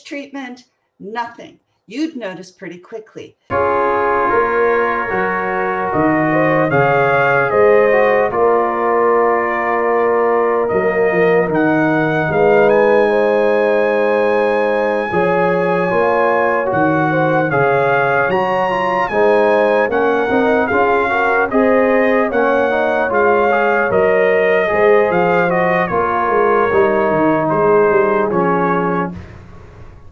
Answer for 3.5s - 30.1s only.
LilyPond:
<<
  \new Staff \with { instrumentName = "trumpet" } { \time 4/4 \tempo 4 = 75 cis''2. dis''4 | f''4 dis''4 d''2~ | d''4 dis''4 fis''4 f''8 gis''8~ | gis''1~ |
gis''8 fis''4 f''4 ais''4 gis''8~ | gis''8 fis''4 f''4 dis''4 fis''8~ | fis''8 f''4 dis''4. f''8 dis''8 | cis''2 c''4 cis''4 | }
  \new Staff \with { instrumentName = "horn" } { \time 4/4 gis'4 ais'2~ ais'8 c''8 | cis''4 c''4 ais'2~ | ais'2. b'4 | c''2~ c''8 cis''4.~ |
cis''4 c''8 cis''2 c''8~ | c''8 ais'4 gis'8 ais'8 c''4 cis''8~ | cis''2~ cis''8 c''4. | ais'2 gis'2 | }
  \new Staff \with { instrumentName = "trombone" } { \time 4/4 f'2 fis'2 | gis'4. fis'8 f'2~ | f'4 ais4 dis'2~ | dis'2~ dis'8 gis'4 f'8~ |
f'8 fis'4 gis'4 fis'8 f'8 dis'8~ | dis'8 cis'8 dis'8 f'8 fis'8 gis'4 cis'8 | dis'8 f'8 gis'8 ais'4 gis'4 fis'8 | f'4 dis'2 cis'4 | }
  \new Staff \with { instrumentName = "tuba" } { \time 4/4 cis'4 ais4 fis4 dis4 | cis4 gis4 ais2~ | ais4 fis8 f8 dis4 gis4~ | gis2~ gis8 f4 ais8~ |
ais8 dis4 cis4 fis4 gis8~ | gis8 ais8 c'8 cis'4 c'4 ais8~ | ais8 gis4 fis4 gis8 f4 | ais8 gis8 g8 dis8 gis8 g8 f4 | }
>>